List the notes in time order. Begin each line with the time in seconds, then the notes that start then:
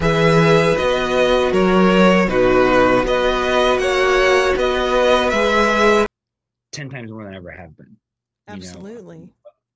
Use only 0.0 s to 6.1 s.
0.00 E3 G#4 B4 E5
0.75 B3 F#4 D#5
1.51 F#3 A#4 C#5
2.27 B2 D#4 F#4 B4
3.03 B3 F#4 B4 D#5
3.77 A#3 C#5 F#5
4.56 B3 B4 D#5
5.30 G#3 G#4 E5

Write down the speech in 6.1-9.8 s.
ten times more than I ever have been. Absolutely. You know,